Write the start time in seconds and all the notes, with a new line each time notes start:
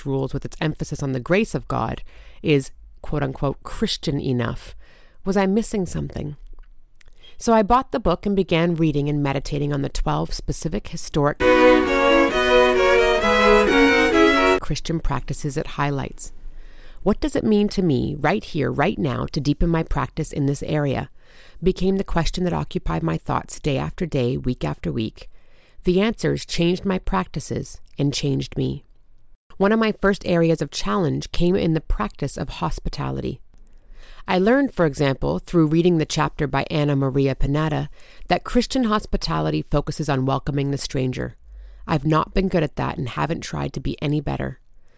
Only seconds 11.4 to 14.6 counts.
11.40 B3 D#4 F#4 B4
11.83 A#3 C#4 C#5
12.08 E4
12.29 B3 F#4 B4 D#5
12.73 A#3 A#4 C#5
12.98 D#5
13.20 G#3 G#4 B4 E5
13.67 A#3 C#4 A#4 F#5
13.88 C4 D#4
14.10 C#4 E4 G#4 E5
14.35 F#4 A#4